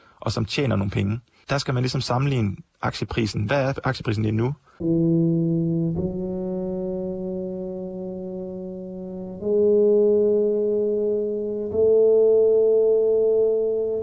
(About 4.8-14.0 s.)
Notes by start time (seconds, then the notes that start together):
4.80 E3
5.96 F#3
9.40 G#3
11.71 A3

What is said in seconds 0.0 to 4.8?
og som tjener nogle penge. Der skal man ligesom sammenligne aktieprisen. Hvad er aktieprisen lige nu?